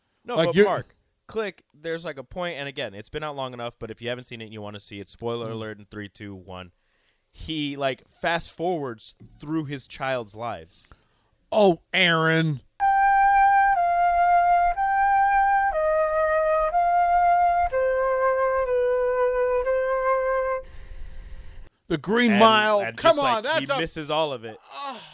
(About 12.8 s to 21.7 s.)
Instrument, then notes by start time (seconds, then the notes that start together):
flute
12.80 G5
13.75 F5
14.75 G5
15.72 D#5
16.71 F5
17.71 C5
18.65 B4
19.64 C5